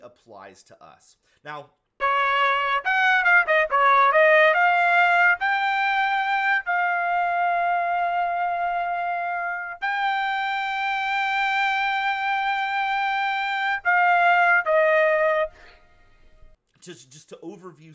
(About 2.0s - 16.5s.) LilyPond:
\new Staff \with { instrumentName = "trumpet" } { \time 4/4 \tempo 4 = 142 cis''2 fis''4 f''8 dis''8 | cis''4 dis''4 f''2 | g''2. f''4~ | f''1~ |
f''2~ f''8 g''4.~ | g''1~ | g''1 | f''2 dis''2 | }